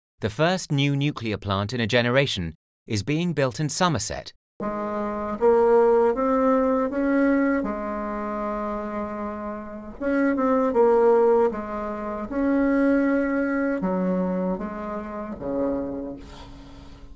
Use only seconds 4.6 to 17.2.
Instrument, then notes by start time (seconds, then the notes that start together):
bassoon
4.60 G#3
5.39 A#3
6.14 C4
6.90 C#4
7.63 G#3
10.00 C#4
10.36 C4
10.73 A#3
11.51 G#3
12.29 C#4
13.81 F#3
14.58 G#3
15.39 C#3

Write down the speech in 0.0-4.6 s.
the first new nuclear plant in a generation, is being built in Somerset